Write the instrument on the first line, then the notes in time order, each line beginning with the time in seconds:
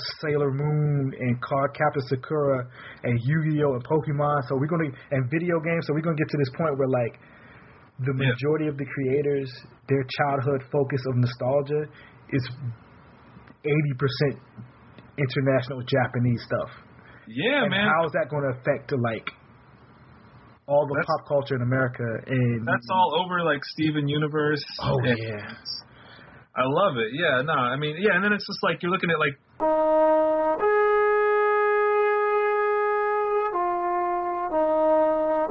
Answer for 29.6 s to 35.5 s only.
trombone
29.60 D#4
30.60 G#4
33.52 F4
34.50 D#4